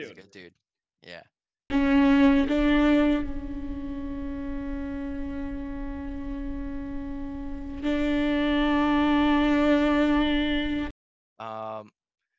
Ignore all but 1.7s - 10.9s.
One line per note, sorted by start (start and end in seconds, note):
1.70 2.47 C#4
2.48 3.23 D4
3.23 7.83 C#4
7.83 10.90 D4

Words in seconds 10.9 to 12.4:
Um,